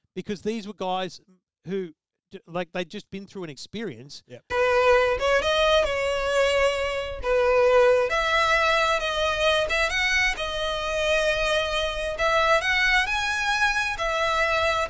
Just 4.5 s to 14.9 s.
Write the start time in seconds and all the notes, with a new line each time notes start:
4.50 B4
5.19 C#5
5.42 D#5
5.84 C#5
7.22 B4
8.09 E5
8.99 D#5
9.69 E5
9.89 F#5
10.36 D#5
12.18 E5
12.61 F#5
13.06 G#5
13.98 E5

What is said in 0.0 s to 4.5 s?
because these were guys who like they'd just been through an experience, Yep.